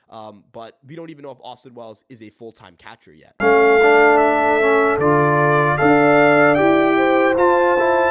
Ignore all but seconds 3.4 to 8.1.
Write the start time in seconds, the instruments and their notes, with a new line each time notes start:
3.40 tuba A3, trombone C#4, horn A4, trumpet F5
3.82 trombone D4
4.17 trumpet E5
4.60 trombone C#4
4.98 tuba D3, trombone F4, trumpet D5
5.77 tuba D4, trombone A4, horn D5, trumpet F5
6.54 tuba E4, trombone G4, trumpet G5
6.97 horn C5
7.37 tuba F4, trombone F4, trumpet A5
7.78 trombone E4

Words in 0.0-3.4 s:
Um, but we don't even know if Austin Wells is a full time catcher yet,